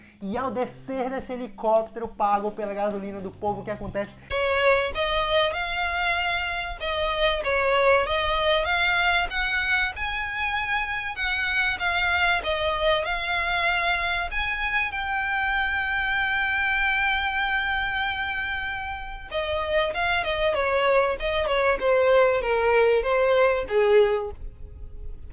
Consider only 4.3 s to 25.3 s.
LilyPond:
\new Staff \with { instrumentName = "violin" } { \time 4/4 \tempo 4 = 96 cis''4 dis''4 f''2 | dis''4 cis''4 dis''4 f''4 | fis''4 gis''2 fis''4 | f''4 dis''4 f''2 |
gis''4 g''2.~ | g''1 | dis''4 f''8 dis''8 cis''4 dis''8 cis''8 | c''4 ais'4 c''4 gis'4 | }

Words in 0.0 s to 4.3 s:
e ao descer desse helicóptero pago pela gasolina do povo, o que acontece?